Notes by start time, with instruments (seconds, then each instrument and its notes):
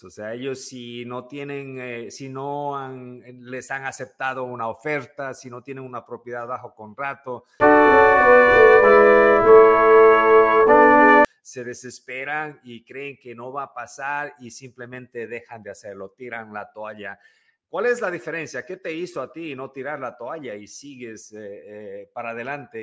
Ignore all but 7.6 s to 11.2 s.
7.60 tuba D4, trombone F#4, horn A4, trumpet D5
7.90 tuba C#4
8.19 tuba B3, horn B4
8.53 tuba A3
8.80 tuba G#3, trombone E4
9.42 tuba A3, horn A4, trumpet C#5
10.66 tuba B3, trombone D4, trumpet D5
10.98 horn G#4